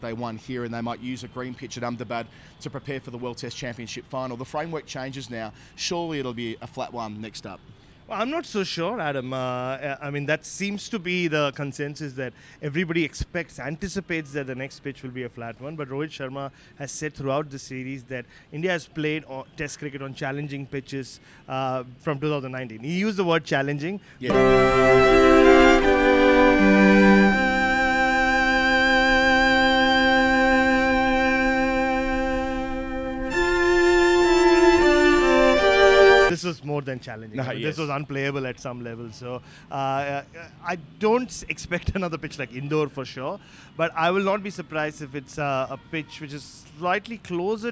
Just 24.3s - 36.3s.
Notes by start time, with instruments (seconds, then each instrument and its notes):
24.30 cello C3, viola C4, violin G4 E5
25.04 cello C4, viola E4
25.43 violin F5
25.82 cello B3, viola D4, violin G5
26.57 cello G3, violin B4
27.30 cello C4, viola E4, violin C5
33.29 cello F4, viola F4, violin A5
34.24 cello E4
34.80 cello D4, violin D5
35.21 cello C4
35.57 cello A#3, viola G4, violin G5